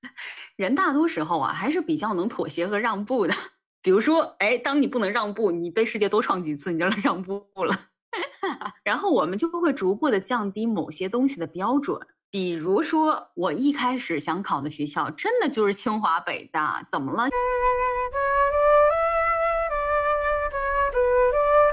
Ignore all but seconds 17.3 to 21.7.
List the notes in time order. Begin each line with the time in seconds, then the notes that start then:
17.31 B4
18.12 C#5
18.50 D5
18.90 E5
19.69 D5
20.51 C#5
20.93 B4
21.32 D5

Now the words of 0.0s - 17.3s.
人大多时候啊，还是比较能妥协和让步的。比如说，哎，当你不能让步，你被世界多创几次，你就能让步了。然后我们就会逐步的降低某些东西的标准。比如说，我一开始想考的学校真的就是清华北大，怎么了？